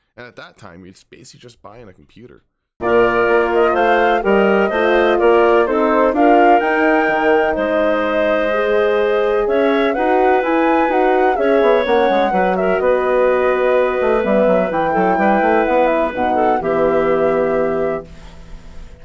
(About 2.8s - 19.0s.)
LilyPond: <<
  \new Staff \with { instrumentName = "flute" } { \time 4/4 \tempo 4 = 126 d''4. dis''8 f''4 dis''4~ | dis''4 d''4 c''4 f''4 | g''2 dis''2~ | dis''2 e''4 fis''4 |
gis''4 fis''4 e''4 fis''4~ | fis''8 e''8 dis''2. | e''4 g''2 fis''8 e''8 | fis''4 e''2. | }
  \new Staff \with { instrumentName = "clarinet" } { \time 4/4 ais'2 c''4 ais'4 | c''4 ais'4 a'4 ais'4~ | ais'2 c''2~ | c''2 cis''4 b'4~ |
b'2 cis''2 | b'8 ais'8 b'2.~ | b'4. a'8 b'2~ | b'8 a'8 g'2. | }
  \new Staff \with { instrumentName = "horn" } { \time 4/4 f'2. g'4 | f'2 dis'4 f'4 | dis'1 | gis'2. fis'4 |
e'4 fis'4 gis'4 cis'4 | fis'1 | b4 e'2. | dis'4 b2. | }
  \new Staff \with { instrumentName = "bassoon" } { \time 4/4 ais,4 ais4 a4 g4 | a4 ais4 c'4 d'4 | dis'4 dis4 gis2~ | gis2 cis'4 dis'4 |
e'4 dis'4 cis'8 b8 ais8 gis8 | fis4 b2~ b8 a8 | g8 fis8 e8 fis8 g8 a8 b4 | b,4 e2. | }
>>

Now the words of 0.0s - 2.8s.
And at that time, it's basically just buying a computer.